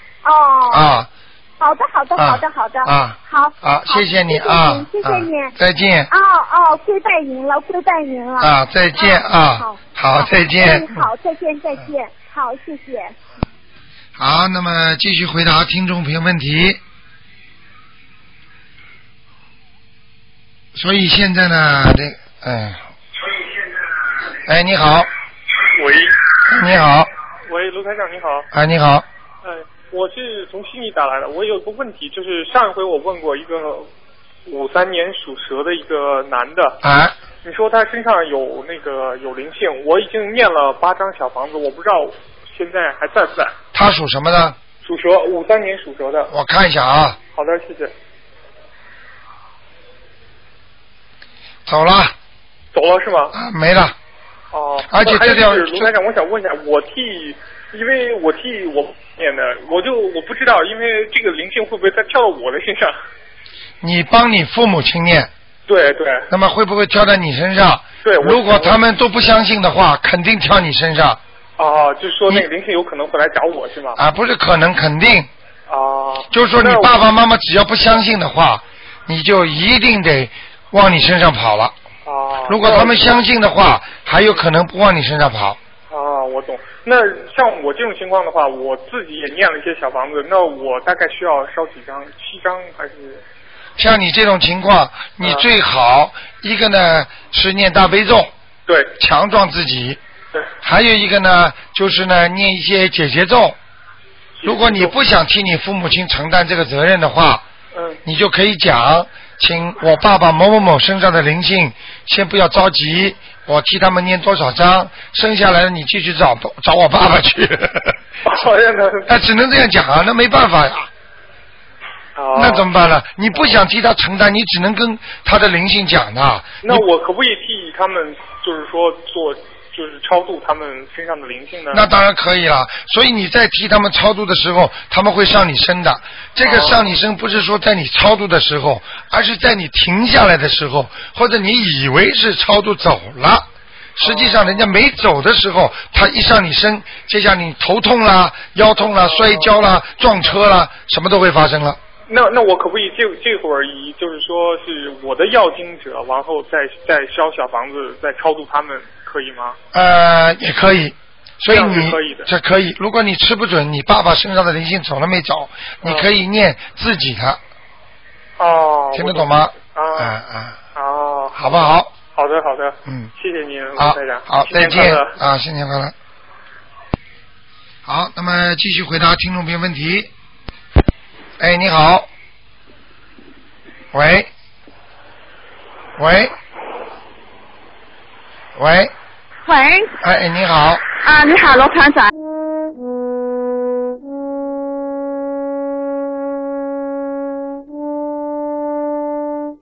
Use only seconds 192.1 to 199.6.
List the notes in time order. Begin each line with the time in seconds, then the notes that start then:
192.10 D#4
192.74 B3
194.00 C#4
197.67 D4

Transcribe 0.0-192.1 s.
哦。啊好的，好的，啊好的，好的。啊好。啊，好谢谢你啊，谢谢啊你。再见哦哦，跪拜您了，跪拜您了。啊，再见啊啊好，好，再见嗯。好，再见，再见。好，谢谢。好，那么继续回答听众朋友问题。所以现在呢，这哎，哎，你好，喂，你好，喂，卢台长你好，哎，你好，哎，我是从悉尼打来的，我有个问题，就是上一回我问过一个五三年属蛇的一个男的，啊，你说他身上有那个有灵性，我已经念了八张小房子，我不知道现在还在不在。他属什么的？属蛇，五三年属蛇的。我看一下啊，好的，谢谢。走了，走了是吗？啊，没了，哦，而且这条卢台长，我想问一下，我替，因为我替我念的，我就我不知道，因为这个灵性会不会再跳到我的身上？你帮你父母亲念，对对那么会不会跳在你身上？对，如果他们都不相信的话，肯定跳你身上啊，就是说那个灵性有可能会来找我是吗？啊，不是可能，肯定。啊，就是说你爸爸妈妈只要不相信的话，你就一定得往你身上跑了。啊，如果他们相信的话，还有可能不往你身上跑。啊，我懂。那像我这种情况的话，我自己也念了一些小房子，那我大概需要烧几张？七张还是？像你这种情况，你最好一个呢是念大悲咒，对强壮自己；对，还有一个呢就是呢念一些解结咒。如果你不想替你父母亲承担这个责任的话，嗯，你就可以讲，请我爸爸某某某身上的灵性，先不要着急，我替他们念多少章，生下来的你继续找找我爸爸去。好像的。那只能这样讲啊，那没办法呀。啊，那怎么办呢？你不想替他承担，你只能跟他的灵性讲的。那我可不可以替他们，就是说做，就是超度他们身上的灵性呢？那当然可以了。所以你在替他们超度的时候，他们会上你身的。这个哦上你身不是说在你超度的时候，而是在你停下来的时候，或者你以为是超度走了。实际上，人家没走的时候，他一上你身，接下来你头痛啦、腰痛啦、摔跤啦、撞车啦，什么都会发生了。那那我可不可以这这会儿以就是说是我的要经者，然后再再烧小房子，再超度他们，可以吗？呃，也可以。所以你这可以，如果你吃不准你爸爸身上的灵性走了没走，你可以念自己的，哦，听得懂吗？啊啊啊，哦，好不好？好的好的，嗯，谢谢您，卢好，，好，再见啊，新年快乐。好，那么继续回答听众朋友问题。哎，你好。喂。喂。喂，喂，哎，你好，啊，你好，罗团长。